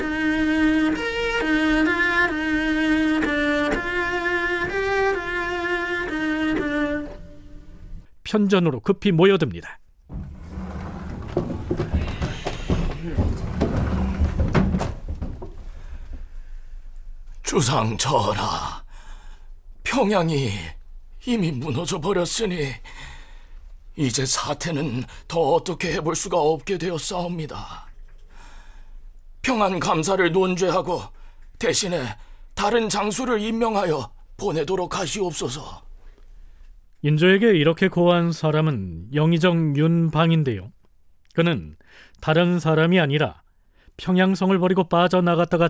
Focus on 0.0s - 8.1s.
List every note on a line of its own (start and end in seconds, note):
0.00 0.94 D#4
0.95 1.40 A#4
1.40 1.86 D#4
1.86 2.29 F4
2.29 3.22 D#4
3.25 3.71 D4
3.75 4.68 F4
4.69 5.14 G4
5.14 6.08 F4
6.09 6.56 D#4
6.58 7.05 D4